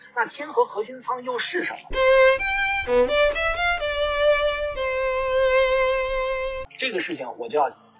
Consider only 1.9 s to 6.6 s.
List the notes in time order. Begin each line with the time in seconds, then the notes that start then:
1.93 C5
2.38 G5
2.86 B3
3.08 D5
3.34 E5
3.56 F5
3.79 D5
4.75 C5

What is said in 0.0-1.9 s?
那天河核心舱又是什么？